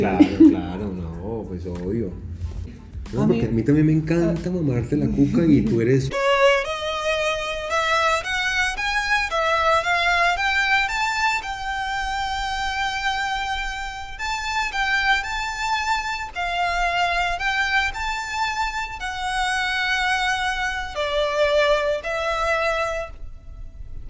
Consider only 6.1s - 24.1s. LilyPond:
\new Staff \with { instrumentName = "violin" } { \time 4/4 \tempo 4 = 113 cis''4 dis''2 e''4 | fis''4 gis''4 e''4 f''4 | g''4 a''4 g''2~ | g''2.~ g''16 a''8.~ |
a''16 g''4 a''2 f''8.~ | f''4~ f''16 g''4 a''4.~ a''16~ | a''16 fis''2.~ fis''8. | d''2 e''2 | }